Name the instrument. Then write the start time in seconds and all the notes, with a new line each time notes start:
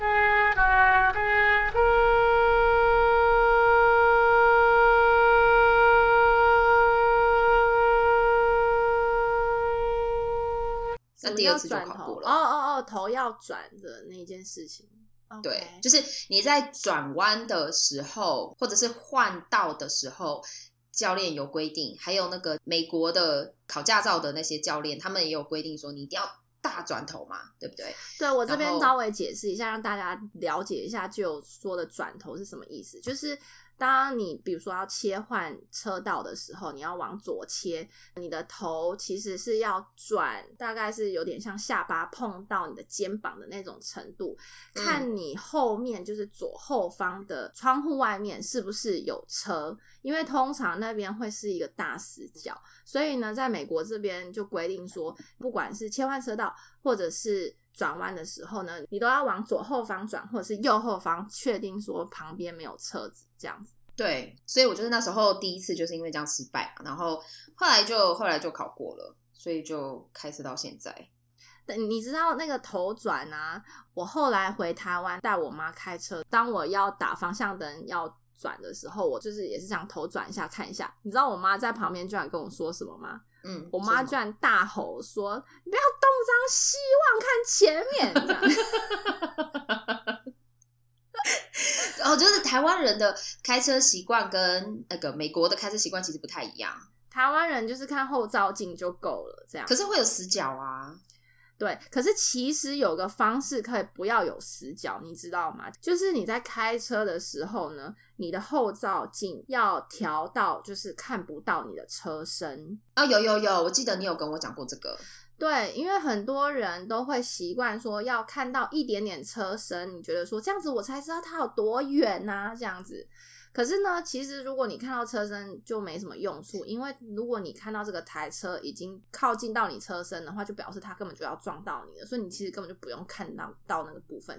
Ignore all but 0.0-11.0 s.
oboe
0.00 G#4
0.56 F#4
1.14 G#4
1.74 A#4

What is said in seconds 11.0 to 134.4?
那第二次就考过了。哦哦哦，头要转的那件事情。对，就是你在转弯的时候，或者是换道的时候，教练有规定。还有那个美国的考驾照的那些教练，他们也有规定说，你一定要大转头嘛，对不对？对我这边稍微解释一下，让大家了解一下，就说的转头是什么意思，就是。当你比如说要切换车道的时候，你要往左切，你的头其实是要转，大概是有点像下巴碰到你的肩膀的那种程度，看你后面就是左后方的窗户外面是不是有车，因为通常那边会是一个大死角，所以呢，在美国这边就规定说，不管是切换车道或者是转弯的时候呢，你都要往左后方转，或者是右后方，确定说旁边没有车子这样子。对，所以我就是那时候第一次就是因为这样失败嘛，然后后来就后来就考过了，所以就开始到现在。你知道那个头转啊？我后来回台湾带我妈开车，当我要打方向灯要转的时候，我就是也是这样头转一下看一下。你知道我妈在旁边居然跟我说什么吗？嗯，我妈居然大吼说：“你不要东张西望看前面。”哦，就是台湾人的开车习惯跟那个美国的开车习惯其实不太一样。台湾人就是看后照镜就够了，这样。可是会有死角啊。对，可是其实有个方式可以不要有死角，你知道吗？就是你在开车的时候呢，你的后照镜要调到就是看不到你的车身。啊，有有有，我记得你有跟我讲过这个。对，因为很多人都会习惯说要看到一点点车身，你觉得说这样子我才知道它有多远呐、这样子。可是呢，其实如果你看到车身就没什么用处，因为如果你看到这个台车已经靠近到你车身的话，就表示它根本就要撞到你了，所以你其实根本就不用看到到那个部分。